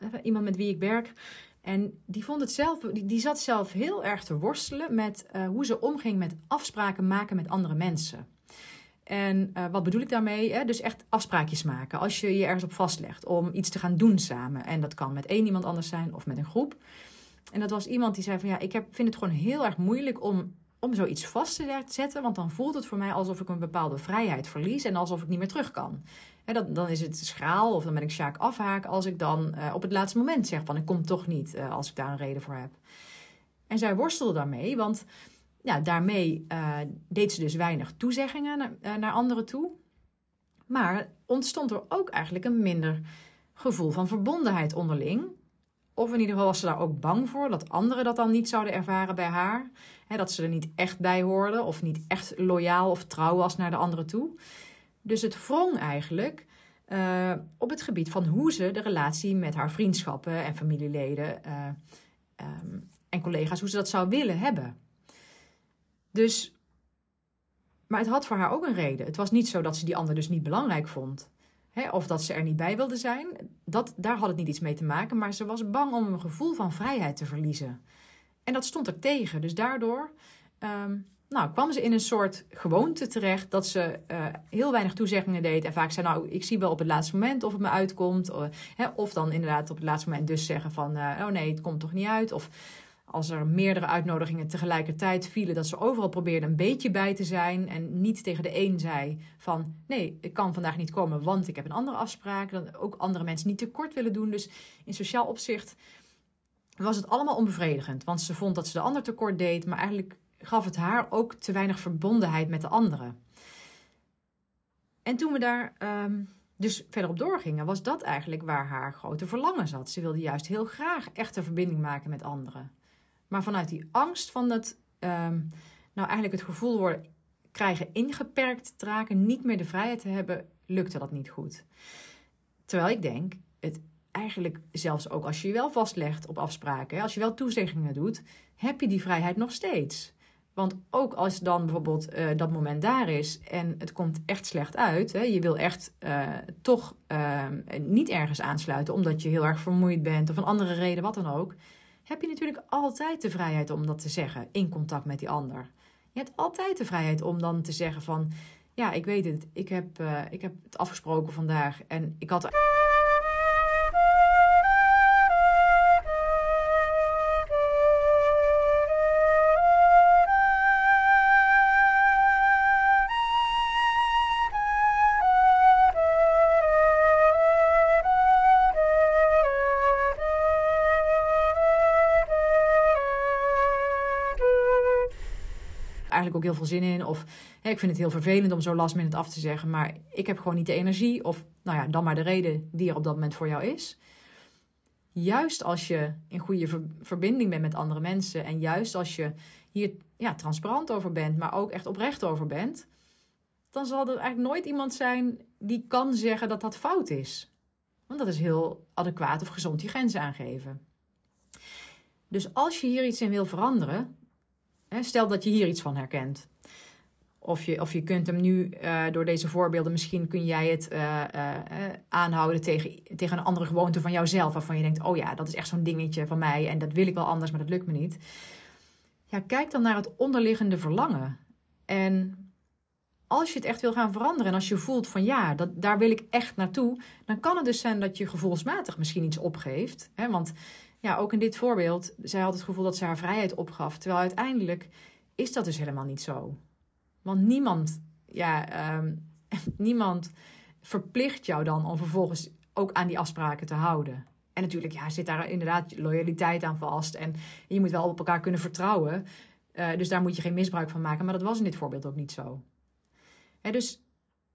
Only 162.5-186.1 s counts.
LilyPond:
\new Staff \with { instrumentName = "flute" } { \time 4/4 \tempo 4 = 85 d''4 dis''4 f''4 g''4 | f''4 dis''2 d''4~ | d''4 dis''4 f''4 g''4~ | g''2. ais''4~ |
ais''4 gis''4 fis''4 e''4 | dis''4 e''4 fis''4 dis''4 | cis''4 dis''2 e''4 | dis''4 cis''2 b'4 | }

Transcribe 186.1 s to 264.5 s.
eigenlijk ook heel veel zin in. Of hè, ik vind het heel vervelend om zo last minute af te zeggen, maar ik heb gewoon niet de energie. Of nou ja, dan maar de reden die er op dat moment voor jou is juist als je in goede verbinding bent met andere mensen en juist als je hier ja, transparant over bent, maar ook echt oprecht over bent, dan zal er eigenlijk nooit iemand zijn die kan zeggen dat dat fout is. Want dat is heel adequaat of gezond je grenzen aangeven. Dus als je hier iets in wil veranderen, stel dat je hier iets van herkent. Of je, of je kunt hem nu uh, door deze voorbeelden, misschien kun jij het uh, uh, aanhouden tegen, tegen een andere gewoonte van jouzelf. Waarvan je denkt, oh ja, dat is echt zo'n dingetje van mij en dat wil ik wel anders, maar dat lukt me niet. Ja, kijk dan naar het onderliggende verlangen. En als je het echt wil gaan veranderen en als je voelt van ja, dat, daar wil ik echt naartoe, dan kan het dus zijn dat je gevoelsmatig misschien iets opgeeft. Hè? Want ja, ook in dit voorbeeld, zij had het gevoel dat ze haar vrijheid opgaf. Terwijl uiteindelijk is dat dus helemaal niet zo. Want niemand, ja, um, niemand verplicht jou dan om vervolgens ook aan die afspraken te houden. En natuurlijk ja, zit daar inderdaad loyaliteit aan vast. En je moet wel op elkaar kunnen vertrouwen. Uh, dus daar moet je geen misbruik van maken. Maar dat was in dit voorbeeld ook niet zo. Hè, dus